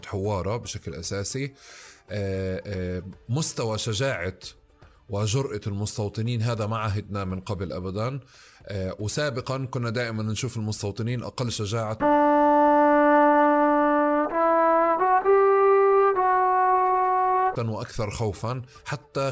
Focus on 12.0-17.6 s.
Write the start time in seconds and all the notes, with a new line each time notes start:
12.00 D4
14.30 E4
14.98 F#4
15.23 G4
16.15 F#4